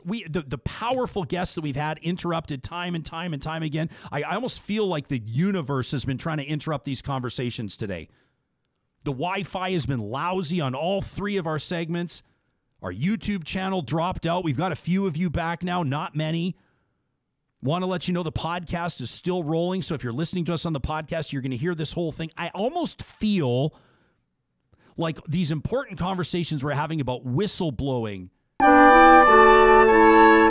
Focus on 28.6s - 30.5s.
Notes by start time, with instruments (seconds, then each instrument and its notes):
28.60 bassoon B3, clarinet D4, oboe D5, flute G5
28.90 clarinet E4
29.25 bassoon A3, clarinet F#4, flute A5
29.86 clarinet E4, oboe C#5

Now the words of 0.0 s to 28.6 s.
We the, the powerful guests that we've had interrupted time and time and time again. I, I almost feel like the universe has been trying to interrupt these conversations today. The Wi-Fi has been lousy on all three of our segments. Our YouTube channel dropped out. We've got a few of you back now, not many. Want to let you know the podcast is still rolling. So if you're listening to us on the podcast, you're going to hear this whole thing. I almost feel like these important conversations we're having about whistleblowing